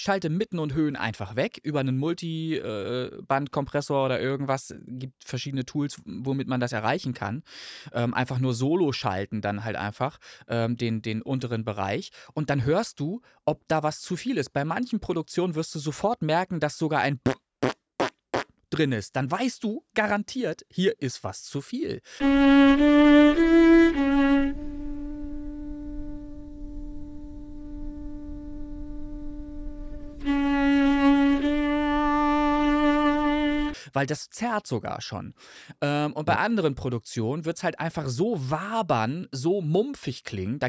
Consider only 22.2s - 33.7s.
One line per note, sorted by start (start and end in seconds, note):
22.20 22.77 C#4
22.77 23.35 D4
23.35 23.93 E4
23.94 24.51 C#4
24.51 30.25 D4
30.25 31.40 C#4
31.41 33.72 D4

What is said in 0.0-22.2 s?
schalte Mitten und Höhen einfach weg über einen Multiband-Kompressor äh, oder irgendwas. Gibt verschiedene Tools, womit man das erreichen kann. Ähm, einfach nur Solo schalten, dann halt einfach ähm, den, den unteren Bereich. Und dann hörst du, ob da was zu viel ist. Bei manchen Produktionen wirst du sofort merken, dass sogar ein drin ist, dann weißt du garantiert, hier ist was zu viel.